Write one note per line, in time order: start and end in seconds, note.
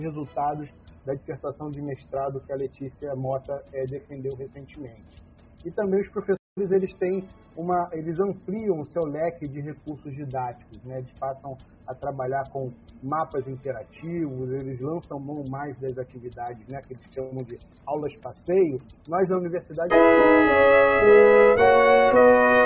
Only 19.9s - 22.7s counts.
19.90 20.19 E4
19.90 21.57 G#4
19.90 20.45 B4
19.90 21.56 E5
20.19 20.46 D#4
20.46 21.00 C#4
20.46 21.03 C#5
21.00 21.56 G#3
21.00 21.58 B4
21.56 22.11 A#3
21.56 22.66 F#4
21.56 22.13 C#5
21.56 22.13 F#5
22.11 22.66 B3
22.11 22.66 B4
22.11 22.66 D#5